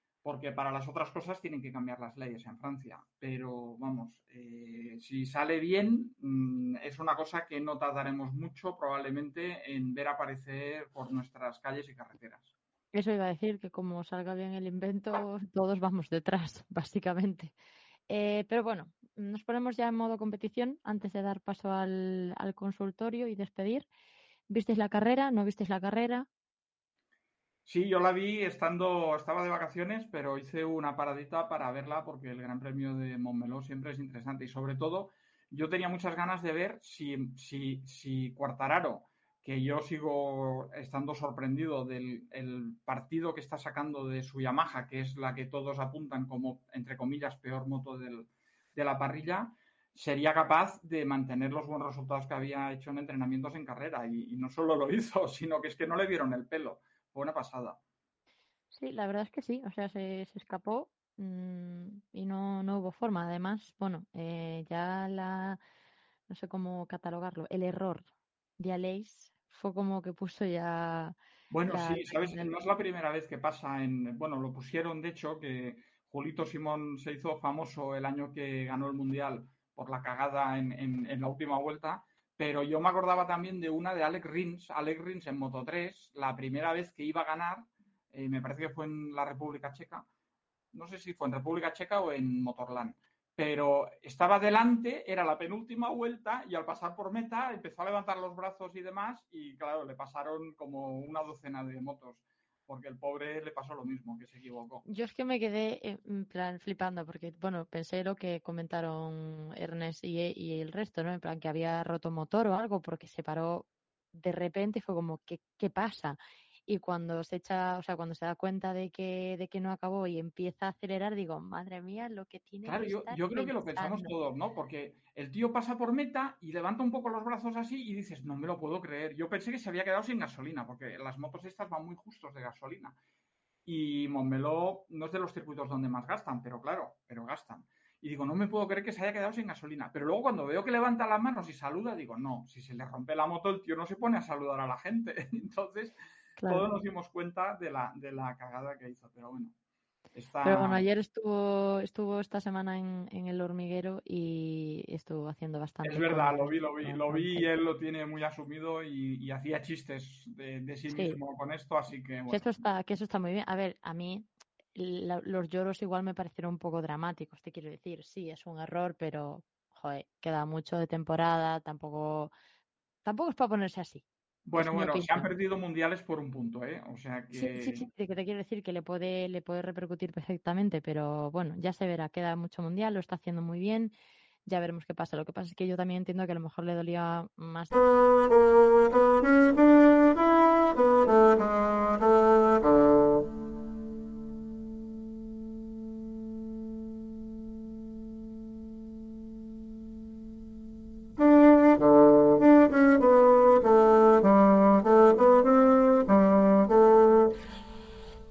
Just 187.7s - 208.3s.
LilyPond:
\new Staff \with { instrumentName = "bassoon" } { \time 4/4 \tempo 4 = 98 b4 ais4 b8 cis'8 d'4 | e'4 b8 a8 gis4 a4 | d4 a2.~ | a1~ |
a1~ | a2 d'4 d4 | d'8 cis'8 b4 a4 g4 | a8 b8 c'4 g4 a4 | }